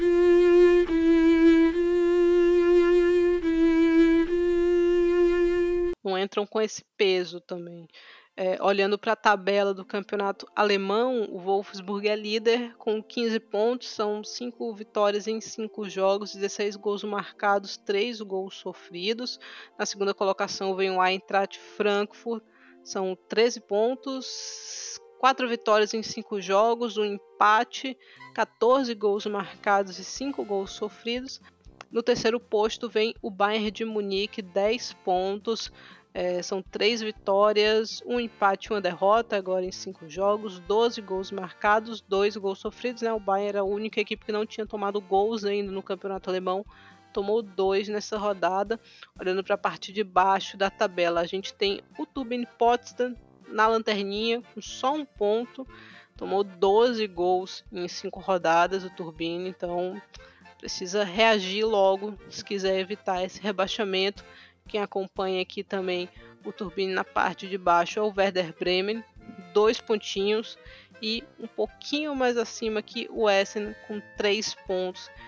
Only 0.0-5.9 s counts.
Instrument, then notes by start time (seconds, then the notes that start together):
viola
0.00 F4
0.88 E4
1.72 F4
3.42 E4
4.27 F4